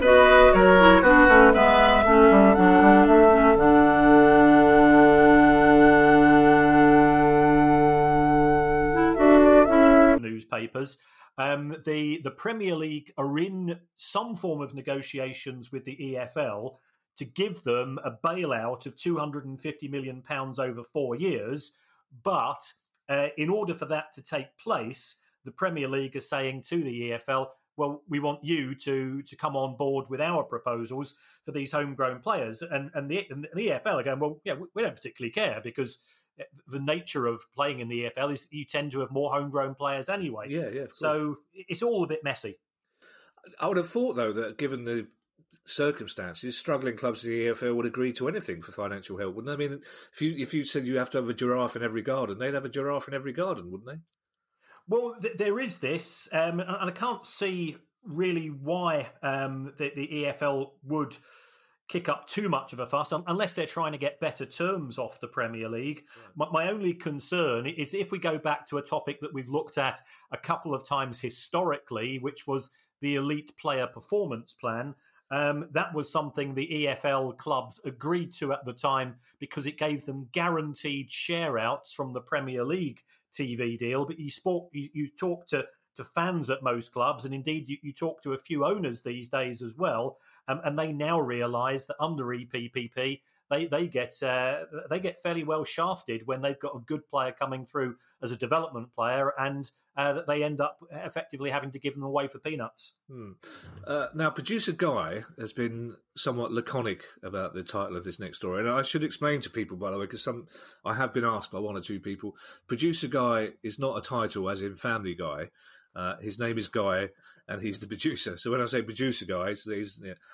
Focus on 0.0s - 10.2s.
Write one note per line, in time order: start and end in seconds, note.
0.00 0.51 B3
0.00 0.77 F#4
0.00 0.52 B4
0.00 0.53 D#5
0.53 1.01 F#3
0.53 1.01 A#4
0.53 1.03 C#5
0.77 1.03 E4
1.01 1.26 B3
1.01 1.28 D4
1.01 1.52 F#4
1.01 1.53 B4
1.28 1.53 A3
1.28 1.53 C#4
1.53 2.04 G#3
1.53 2.04 B3
1.53 2.04 B4
1.53 2.54 E5
2.04 2.30 A3
2.04 2.55 C#4
2.04 10.17 A4
2.30 2.56 G3
2.54 2.81 F#3
2.54 3.29 D4
2.54 3.05 F#5
2.81 3.07 G3
3.06 3.54 A3
3.06 3.57 E5
3.29 3.55 C#4
3.54 9.13 D3
3.54 8.91 D4
3.54 9.14 F#5
8.92 9.16 E4
9.14 9.67 D4
9.14 9.66 F#4
9.14 9.39 E5
9.43 9.65 D5
9.65 10.18 C#4
9.65 10.18 E4
9.65 10.16 E5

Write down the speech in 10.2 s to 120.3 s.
newspapers. Um, the the Premier League are in some form of negotiations with the EFL to give them a bailout of 250 million pounds over four years, but uh, in order for that to take place, the Premier League is saying to the EFL, well, we want you to to come on board with our proposals for these homegrown players. And and the, and the EFL are going, well, yeah, we don't particularly care because the nature of playing in the EFL is you tend to have more homegrown players anyway. Yeah, yeah. So it's all a bit messy. I would have thought, though, that given the circumstances, struggling clubs in the EFL would agree to anything for financial help, wouldn't they? I mean, if you if you said you have to have a giraffe in every garden, they'd have a giraffe in every garden, wouldn't they? Well, th- there is this, um, and I can't see really why um, the, the, EFL would kick up too much of a fuss unless they're trying to get better terms off the Premier League. Right. My, my, only concern is if we go back to a topic that we've looked at a couple of times historically, which was the elite player performance plan. Um, that was something the EFL clubs agreed to at the time because it gave them guaranteed share outs from the Premier League TV deal. But you spoke, you, you talk to to fans at most clubs, and indeed you, you talk to a few owners these days as well, um, and they now realise that under EPPP they they get uh, they get fairly well shafted when they've got a good player coming through as a development player, and uh, that they end up effectively having to give them away for peanuts. Hmm. Uh, now, producer Guy has been somewhat laconic about the title of this next story, and I should explain to people, by the way, because some I have been asked by one or two people. Producer Guy is not a title, as in Family Guy. Uh, his name is Guy, and he's the producer. So when I say producer Guy, he's, he's yeah.